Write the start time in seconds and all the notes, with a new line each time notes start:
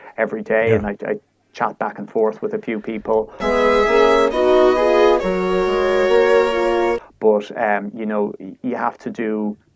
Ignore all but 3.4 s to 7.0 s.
3.40 G#3 B3 G#4 E5
3.87 A#3 C#4
4.30 B3 D#4 F#4 D#5
4.76 F4 G#4
5.19 F#3 F#4 A#4 C#5
5.66 G#3
6.08 A#3
6.52 F4